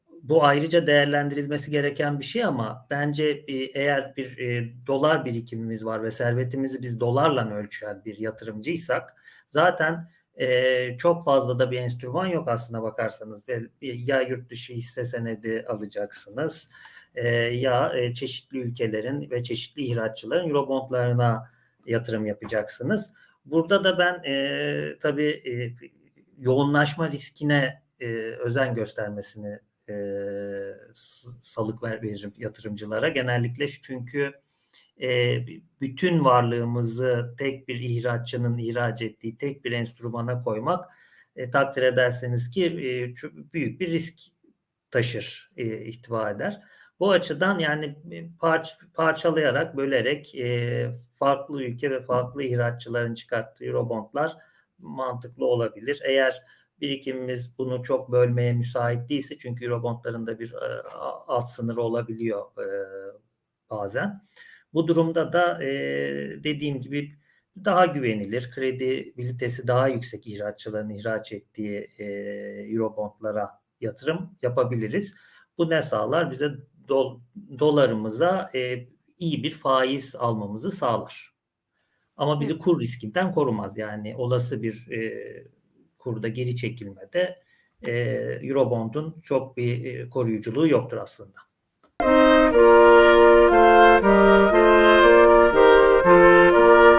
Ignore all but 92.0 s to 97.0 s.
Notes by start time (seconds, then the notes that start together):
92.00 C4 D#4 C5 D#5
92.51 A#3 F4 A#4 D5
93.48 A3 C5 F5
94.01 G3 G4 A#4 D#5
94.50 A3 F4 C5
95.02 A#3 D5
95.28 A#4
95.51 D#3 G4 C5
96.03 F3 F4 A4
96.51 A#3 A#4 D5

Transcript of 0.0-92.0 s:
bu ayrıca değerlendirilmesi gereken bir şey ama bence e, eğer bir e, dolar birikimimiz var ve servetimizi biz dolarla ölçen bir yatırımcıysak zaten çok fazla da bir enstrüman yok aslına bakarsanız. Ya yurt dışı hisse senedi alacaksınız ya çeşitli ülkelerin ve çeşitli ihraççıların eurobondlarına yatırım yapacaksınız. Burada da ben e, tabii e, yoğunlaşma riskine e, özen göstermesini e, salık ver veririm yatırımcılara. Genellikle çünkü e, bütün varlığımızı tek bir ihraççının ihraç ettiği tek bir enstrümana koymak e, takdir ederseniz ki e, büyük bir risk taşır, e, ihtiva eder. Bu açıdan yani parç, parçalayarak, bölerek e, farklı ülke ve farklı ihraççıların çıkarttığı eurobondlar mantıklı olabilir. Eğer birikimimiz bunu çok bölmeye müsait değilse çünkü eurobondların da bir e, alt sınırı olabiliyor e, bazen. Bu durumda da e, dediğim gibi daha güvenilir, kredibilitesi daha yüksek ihraççıların ihraç ettiği e, eurobondlara yatırım yapabiliriz. Bu ne sağlar? Bize do, dolarımıza e, iyi bir faiz almamızı sağlar. Ama bizi kur riskinden korumaz. Yani olası bir e, kurda geri çekilmede e, Eurobond'un çok bir e, koruyuculuğu yoktur aslında.